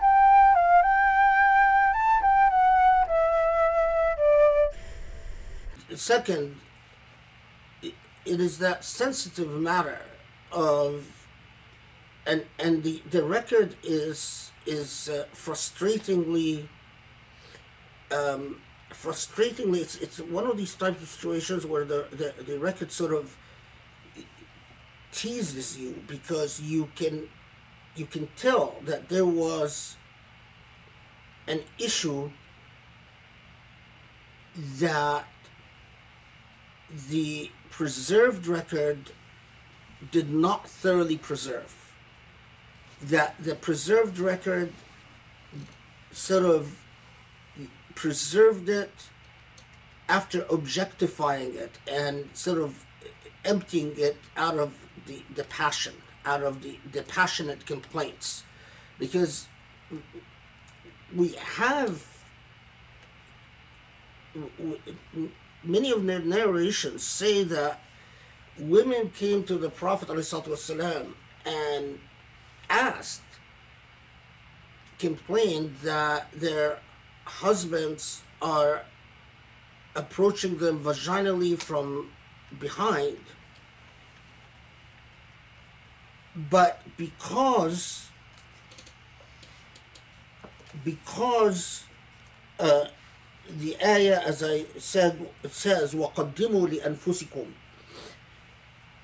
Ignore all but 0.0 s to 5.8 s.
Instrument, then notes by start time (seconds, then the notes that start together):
flute
0.00 G5
0.55 F5
0.82 G5
1.93 A5
2.21 G5
2.49 F#5
3.07 E5
4.16 D5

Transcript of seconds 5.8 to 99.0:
second, it, it is that sensitive matter of and and the the record is is uh, frustratingly um, frustratingly it's it's one of these types of situations where the, the the record sort of teases you because you can you can tell that there was an issue that the preserved record did not thoroughly preserve. That the preserved record sort of preserved it after objectifying it and sort of emptying it out of the, the passion, out of the, the passionate complaints. Because we have many of the narrations say that women came to the Prophet and asked, complained that their husbands are approaching them vaginally from behind. But because because uh, the ayah, as I said, it says, وَقَدِّمُوا لِأَنفُسِكُمْ